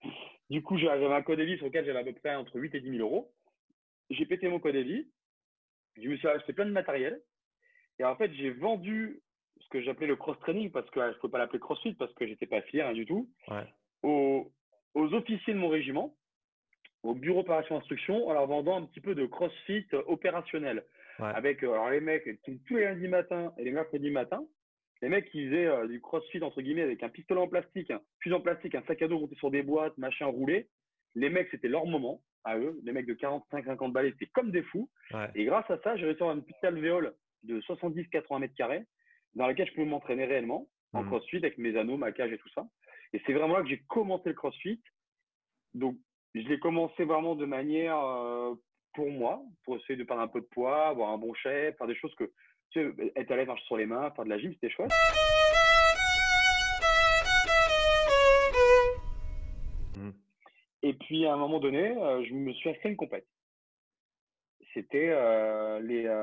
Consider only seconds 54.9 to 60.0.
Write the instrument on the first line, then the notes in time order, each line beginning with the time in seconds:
violin
54.90 E5
55.13 D#5
55.53 E5
55.95 F#5
56.81 E5
57.25 F#5
57.47 E5
57.68 D#5
58.08 C#5
58.53 B4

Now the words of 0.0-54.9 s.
du coup, j'avais un code de vie sur lequel j'avais à peu près entre 8 et 10 000 euros. j'ai pété mon code à vie. Je me suis acheté plein de matériel. Et en fait, j'ai vendu ce que j'appelais le cross-training parce que je ne pouvais pas l'appeler crossfit parce que j'étais pas fier hein, du tout. Aux, aux, officiers de mon régiment, au bureau opération instruction, en leur vendant un petit peu de crossfit opérationnel. Avec euh, alors les mecs tous les lundis matins et les mercredis matins, les mecs qui faisaient euh, du crossfit entre guillemets avec un pistolet en plastique, un fusil en plastique, un sac à dos routé sur des boîtes, machin roulé. Les mecs, c'était leur moment à eux. Les mecs de 45-50 balais, c'était comme des fous. Et grâce à ça, j'ai réussi à avoir une petite alvéole de 70-80 mètres carrés dans laquelle je pouvais m'entraîner réellement en mmh. crossfit avec mes anneaux, ma cage et tout ça. Et c'est vraiment là que j'ai commencé le crossfit. Donc, je l'ai commencé vraiment de manière euh, pour moi, pour essayer de perdre un peu de poids, avoir un bon chef, faire des choses que, tu sais, être à l'aise marcher sur les mains, faire de la gym, c'était chouette.